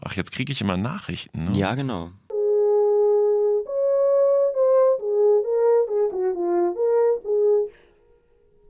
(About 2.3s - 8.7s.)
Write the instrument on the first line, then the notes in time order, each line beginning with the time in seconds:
horn
2.30 G#4
3.65 C#5
4.54 C5
4.98 G#4
5.43 A#4
5.87 G#4
6.12 F#4
6.34 F4
6.75 A#4
7.24 G#4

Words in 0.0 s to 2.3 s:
Ach, jetzt kriege ich immer Nachrichten. Ne? ja, genau.